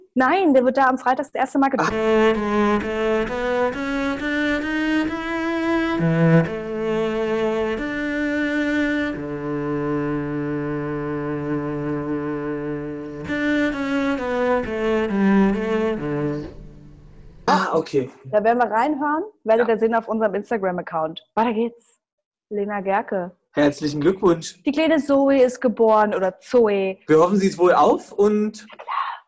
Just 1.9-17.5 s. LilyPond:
\new Staff \with { instrumentName = "cello" } { \time 4/4 \tempo 4 = 132 a4 gis4 a4 b4 | cis'4 d'4 dis'4 e'4~ | e'4 e4 a2~ | a4 d'2. |
d1~ | d1~ | d4 d'4 cis'4 b4 | a4 g4 a4 d4 | }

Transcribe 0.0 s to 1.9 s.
Nein, der wird da am Freitag das erste Mal gedroppt.